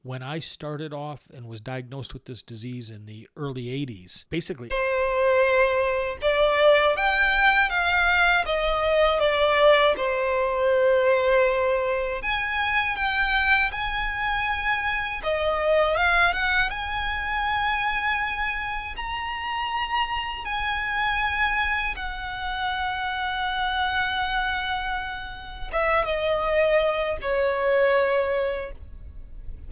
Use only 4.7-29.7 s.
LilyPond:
\new Staff \with { instrumentName = "violin" } { \time 4/4 \tempo 4 = 80 c''2 d''4 g''4 | f''4 dis''4 d''4 c''4~ | c''2 gis''4 g''4 | gis''2 dis''4 f''8 fis''8 |
gis''2. ais''4~ | ais''4 gis''2 fis''4~ | fis''1 | e''8 dis''4. cis''2 | }